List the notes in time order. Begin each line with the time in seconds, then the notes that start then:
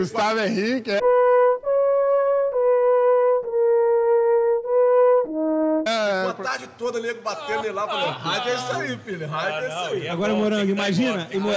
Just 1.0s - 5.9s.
1.00 B4
1.63 C#5
2.52 B4
3.43 A#4
4.64 B4
5.25 D#4